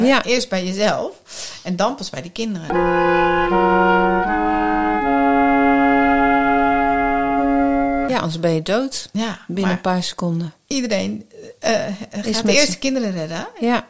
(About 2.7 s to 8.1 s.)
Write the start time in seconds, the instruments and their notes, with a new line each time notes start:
2.70 bassoon F3, clarinet F4, oboe B4, flute G#5
3.48 bassoon F#3, oboe A#4, flute F#5
4.23 bassoon G#3, clarinet D#4, oboe G#4
4.99 bassoon C#3, clarinet C#4, flute F5
7.36 bassoon C#4